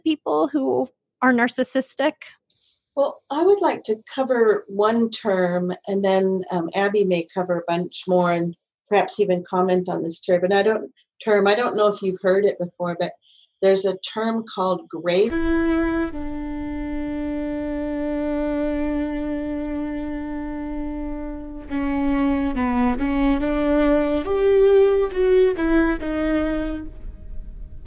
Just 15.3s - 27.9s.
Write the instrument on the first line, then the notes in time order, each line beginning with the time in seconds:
viola
15.30 E4
16.11 D4
21.69 C#4
22.55 B3
22.98 C#4
23.40 D4
24.25 G4
25.11 F#4
25.56 E4
25.99 D#4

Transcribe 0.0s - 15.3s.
people who are narcissistic well i would like to cover one term and then um, abby may cover a bunch more and perhaps even comment on this term but i don't term i don't know if you've heard it before but there's a term called gray